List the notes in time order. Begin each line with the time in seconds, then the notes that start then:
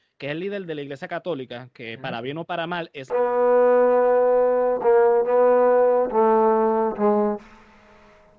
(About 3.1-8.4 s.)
3.10 B3
4.82 A#3
5.24 B3
6.10 A3
6.96 G#3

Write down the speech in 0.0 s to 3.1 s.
que es el líder de la Iglesia Católica, que para bien o para mal es